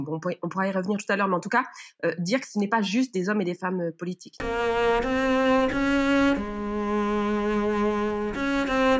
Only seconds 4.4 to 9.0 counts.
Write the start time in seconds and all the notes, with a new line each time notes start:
4.40 A#3
5.03 C4
5.72 C#4
6.36 G#3
8.34 C#4
8.67 C4